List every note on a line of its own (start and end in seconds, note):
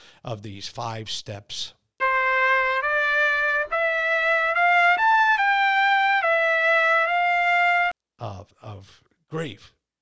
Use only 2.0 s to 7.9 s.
2.00 2.82 C5
2.82 3.66 D5
3.71 4.55 E5
4.55 4.97 F5
4.97 5.38 A5
5.38 6.22 G5
6.22 7.06 E5
7.07 7.91 F5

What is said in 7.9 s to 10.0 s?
of of grief,